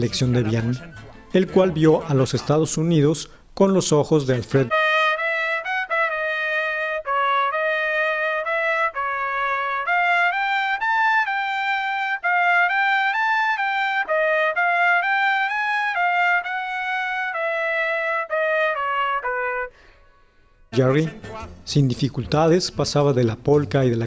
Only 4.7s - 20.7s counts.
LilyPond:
\new Staff \with { instrumentName = "trumpet" } { \time 4/4 \tempo 4 = 128 dis''4 e''4 fis''8 e''8 dis''4~ | dis''4 cis''4 dis''2 | e''4 cis''2 f''4 | g''4 a''4 g''2 |
f''4 g''4 a''4 g''4 | dis''4 f''4 g''4 gis''4 | f''4 fis''2 e''4~ | e''4 dis''4 cis''4 b'4 | }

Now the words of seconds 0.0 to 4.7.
lección de Vian, el cual vio a los Estados Unidos con los ojos de Alfred